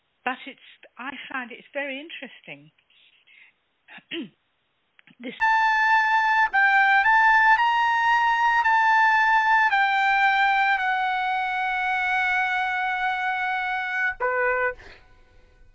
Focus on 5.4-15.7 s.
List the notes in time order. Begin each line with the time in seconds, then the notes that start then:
5.40 A5
6.52 G5
7.04 A5
7.57 A#5
8.64 A5
9.70 G5
10.78 F#5
14.20 B4